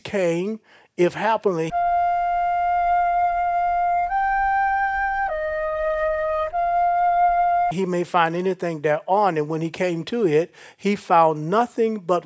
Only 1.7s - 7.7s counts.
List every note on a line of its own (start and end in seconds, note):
1.70 4.08 F5
4.08 5.28 G5
5.28 6.48 D#5
6.52 7.71 F5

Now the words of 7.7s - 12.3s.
he may find anything thereon. And when he came to it, he found nothing but